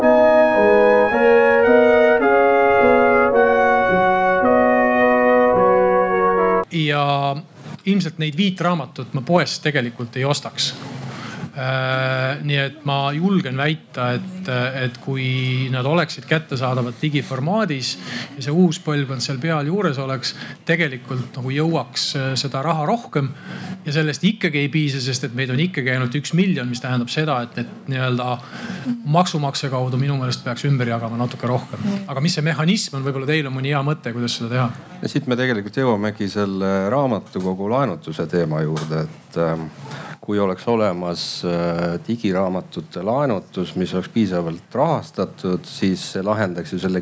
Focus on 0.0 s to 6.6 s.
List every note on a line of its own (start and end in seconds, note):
0.00 0.56 B3
0.00 1.11 D#4
0.00 0.54 D#5
0.00 1.63 G#5
0.54 1.10 G#3
0.54 1.09 B4
1.10 1.66 A#3
1.10 2.21 A#4
1.10 1.66 C#5
1.63 2.19 B3
1.63 2.20 D#5
1.63 2.19 F#5
2.19 2.75 C#4
2.19 3.32 G#4
2.19 4.98 C#5
2.19 3.32 F5
2.80 3.30 B3
3.30 3.86 A#3
3.30 6.36 F#4
3.30 4.44 F#5
3.89 4.41 F#3
4.41 5.52 B3
4.41 5.55 D#5
4.98 6.09 B4
5.54 6.64 F#3
5.54 6.64 C#5
6.09 6.64 A#4
6.36 6.64 E4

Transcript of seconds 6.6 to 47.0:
ja ilmselt neid viit raamatut ma poest tegelikult ei ostaks nii et ma julgen väita, et, et kui nad oleksid kättesaadavad digiformaadis ja see uus põlvkond seal peal juures oleks, tegelikult nagu jõuaks äh, seda raha rohkem. ja sellest ikkagi ei piisa, sest et meid on ikkagi ainult üks miljon, mis tähendab seda, et, et nii-öelda maksumaksja kaudu minu meelest peaks ümber jagama natuke rohkem. aga mis see mehhanism on, võib-olla teil on mõni hea mõte, kuidas seda teha? ja siit me tegelikult jõuamegi selle raamatukogu laenutuse teema juurde, et ähm, kui oleks olemas äh, digiraamatute laenutus, mis oleks piisavalt rahastatud, siis see lahendaks ju selle